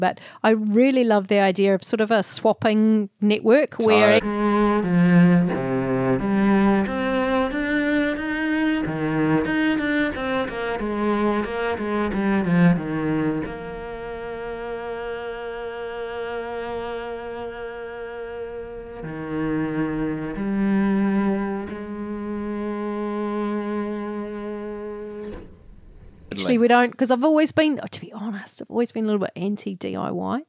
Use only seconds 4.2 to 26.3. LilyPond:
\new Staff \with { instrumentName = "cello" } { \time 4/4 \tempo 4 = 91 gis4 f4 c4 g4 | c'4 d'4 dis'4 dis4 | dis'8 d'8 c'8 ais8 gis4 ais8 gis8 | g8 f8 dis4 ais2~ |
ais1~ | ais2~ ais8 dis4.~ | dis8 g2 gis4.~ | gis1 | }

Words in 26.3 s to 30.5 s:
actually we don't, because I've always been, to be honest, I've always been a little bit anti DIY